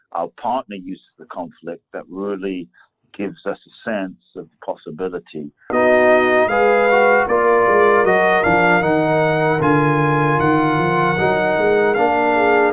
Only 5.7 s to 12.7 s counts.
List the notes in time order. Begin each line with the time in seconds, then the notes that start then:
5.70 B3 D#4 F#4 D#5
6.46 G#3 G#4 B4 F5
6.90 F#4
7.27 A#3 F4 A#4 D5
7.67 G#3
8.04 F#3 F#4 D#5
8.43 F3 D4 F5
8.80 D#3 D#4 F#5
9.60 D3 F4 G#5
10.39 D#3 F#5
10.77 F3
11.17 F#3 D#4
11.57 G#3
11.94 A#3 D4 F5
12.34 G#4